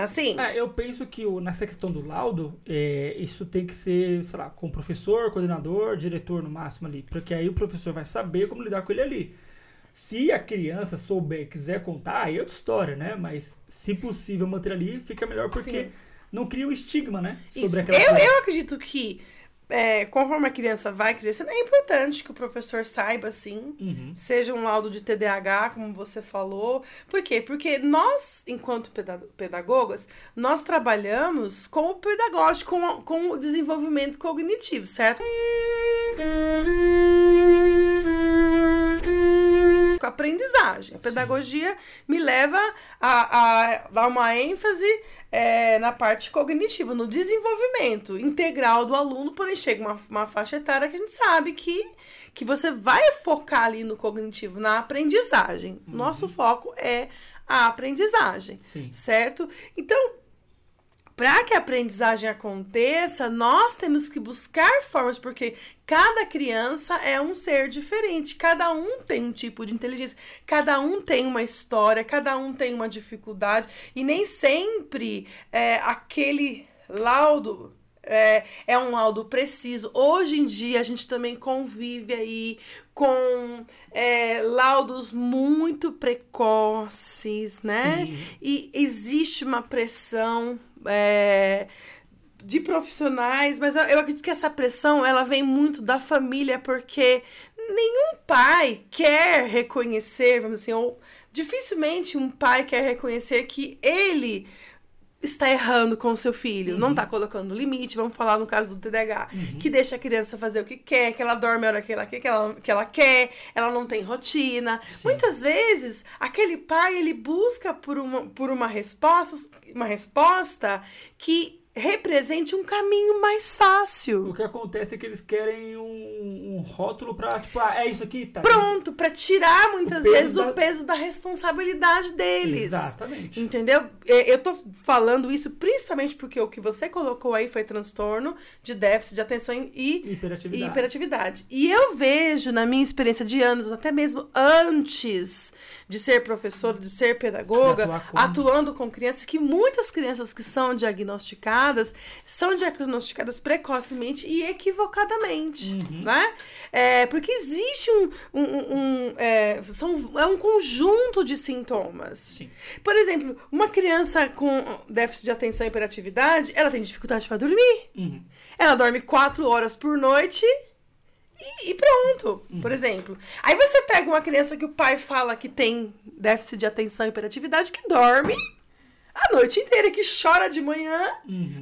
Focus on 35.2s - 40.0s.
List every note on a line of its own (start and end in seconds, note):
35.20 36.15 A#4
36.18 36.65 D#4
36.65 38.04 F4
38.04 38.99 E4
39.04 39.98 F4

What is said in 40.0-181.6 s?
Com a aprendizagem. A pedagogia sim. me leva a, a dar uma ênfase é, na parte cognitiva, no desenvolvimento integral do aluno, porém chega uma, uma faixa etária que a gente sabe que que você vai focar ali no cognitivo, na aprendizagem. Uhum. Nosso foco é a aprendizagem, Sim. certo? Então, para que a aprendizagem aconteça, nós temos que buscar formas, porque cada criança é um ser diferente, cada um tem um tipo de inteligência, cada um tem uma história, cada um tem uma dificuldade, e nem sempre é, aquele laudo é, é um laudo preciso. Hoje em dia a gente também convive aí com é, laudos muito precoces, né? Sim. E existe uma pressão. É, de profissionais, mas eu, acredito que essa pressão ela vem muito da família, porque nenhum pai quer reconhecer, vamos assim, ou dificilmente um pai quer reconhecer que ele está errando com o seu filho, Uhum. não está colocando limite, vamos falar no caso do TDAH, Uhum. que deixa a criança fazer o que quer, que ela dorme a hora que ela quer, que ela, que ela quer, ela não tem rotina. Muitas vezes, aquele pai, ele busca por uma, por uma resposta, uma resposta que represente um caminho mais fácil. O que acontece é que eles querem um, um rótulo pra, tipo, ah, é isso aqui, tá? Pronto, para tirar muitas peso vezes da- o peso da responsabilidade deles. Exatamente. Entendeu? Eu tô falando isso principalmente porque o que você colocou aí foi transtorno de déficit de atenção e Hiperatividade. e hiperatividade. E eu vejo, na minha experiência de anos, até mesmo antes de ser professor, de ser pedagoga, atuando com crianças, que muitas crianças que são diagnosticadas são diagnosticadas precocemente e equivocadamente, Uhum. né? É, porque existe um, um, um- é, são, é um conjunto de sintomas. Sim. Por exemplo, uma criança com déficit de atenção e hiperatividade, ela tem dificuldade para dormir. Uhum. Ela dorme quatro horas por noite e, e pronto, por exemplo. Aí você pega uma criança que o pai fala que tem déficit de atenção e hiperatividade, que dorme a noite inteira, que chora de manhã Uhum.